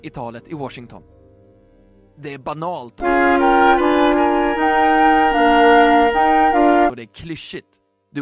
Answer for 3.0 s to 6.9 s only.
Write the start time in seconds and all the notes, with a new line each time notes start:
3.00 C#4 F4 G#4 F5
3.39 A#4 G5
3.76 D4 B4 G#5
4.15 A#4
4.55 D#4 G5
5.31 A#3 D4 F5
6.12 D#4 G5
6.51 D4 F4 F5